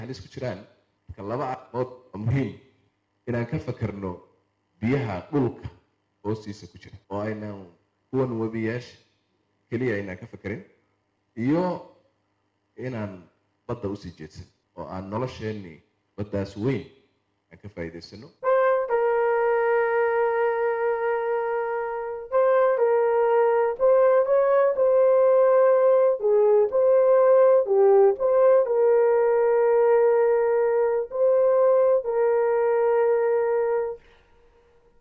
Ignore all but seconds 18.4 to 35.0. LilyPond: \new Staff \with { instrumentName = "horn" } { \time 4/4 \tempo 4 = 123 c''4 ais'2.~ | ais'1 | c''4 ais'2 c''4 | cis''4 c''2. |
gis'4 c''2 g'4 | c''4 ais'2.~ | ais'2 c''2 | ais'1 | }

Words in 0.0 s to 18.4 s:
halis ku jiraan marka laba arrimood waa muhiim inaan ka fakerno biyaha dhulka hoostiisa ku jira oo aynan kuwan webiyaasha keliya aynaan ka fakerin iyo inaan badda u sii jeedsan oo aan nolosheenii baddaas weyn aan ka faa'iidaysano